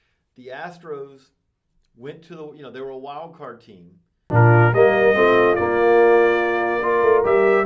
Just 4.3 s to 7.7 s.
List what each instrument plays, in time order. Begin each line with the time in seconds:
4.30 tuba A#2, trombone D4, horn F4, trumpet A#4
4.73 tuba G3, trombone A#3, horn A#4, trumpet D#5
5.14 tuba A3, trombone C4, horn F4
5.55 trombone A#3, tuba A#3, trumpet D5
6.81 trombone F4, horn A#4
7.02 tuba A3
7.24 tuba G3, trombone G4, trumpet E5